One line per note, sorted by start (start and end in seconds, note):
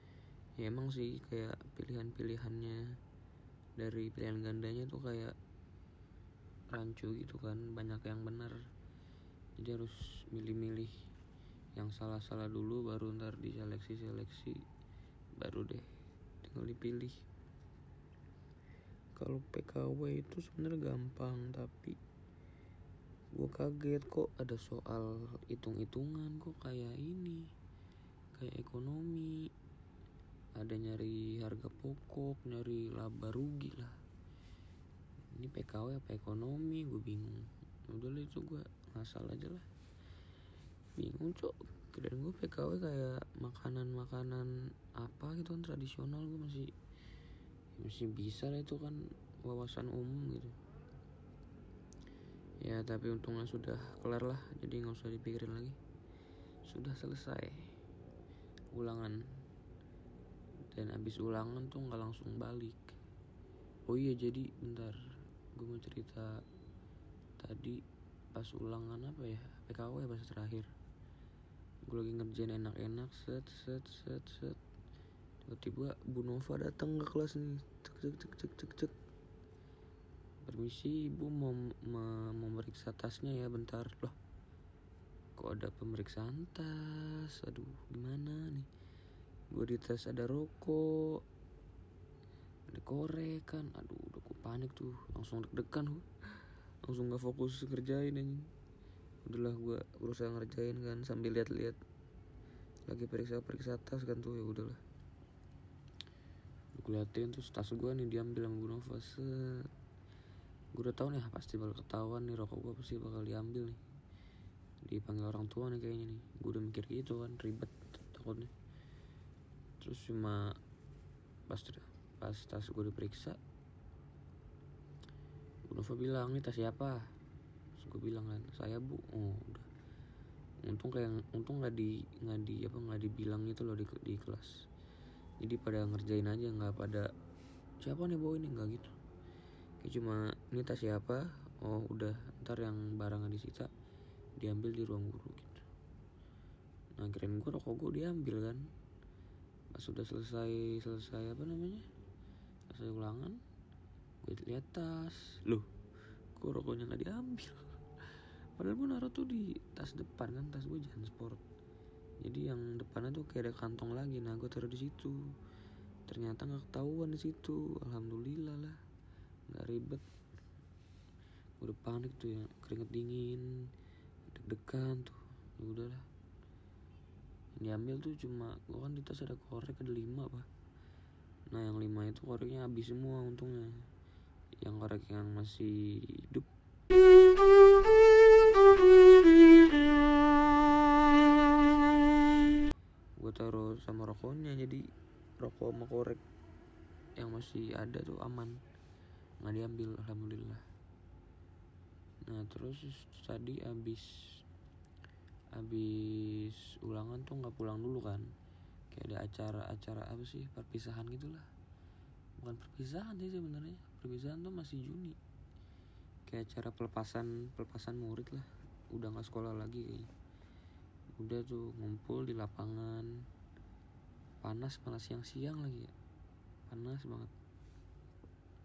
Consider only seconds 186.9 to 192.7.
186.90 187.36 F#4
187.36 187.83 G4
187.84 188.53 A4
188.53 188.77 G4
188.77 189.23 F#4
189.23 189.69 E4
189.70 192.71 D4